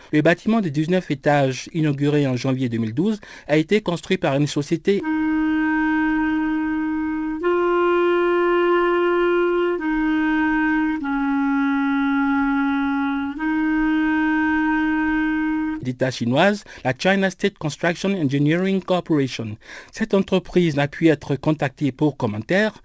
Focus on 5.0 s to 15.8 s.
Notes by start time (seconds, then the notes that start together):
5.00 D#4
7.40 F4
9.78 D#4
11.01 C#4
13.37 D#4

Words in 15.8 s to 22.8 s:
d'État chinoise, la China State Construction Engineering Corporation. Cette entreprise n'a pu être contactée pour commentaire.